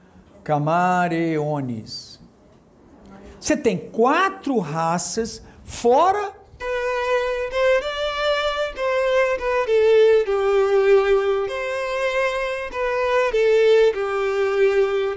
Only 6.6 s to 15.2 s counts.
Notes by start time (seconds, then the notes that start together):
6.60 B4
7.51 C5
7.81 D5
8.76 C5
9.38 B4
9.66 A4
10.25 G4
11.48 C5
12.72 B4
13.32 A4
13.94 G4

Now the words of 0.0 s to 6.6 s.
Camareones. Você tem quatro raças, fora